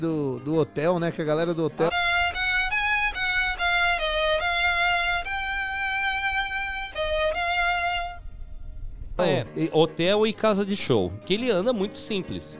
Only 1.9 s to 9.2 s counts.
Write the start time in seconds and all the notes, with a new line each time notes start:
1.90 F5
2.34 F#5
2.70 G#5
3.14 F#5
3.58 F5
3.98 D#5
4.40 F5
5.24 G5
6.95 D#5
7.34 F5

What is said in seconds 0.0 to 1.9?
Do, do hotel, né? Que a galera do hotel.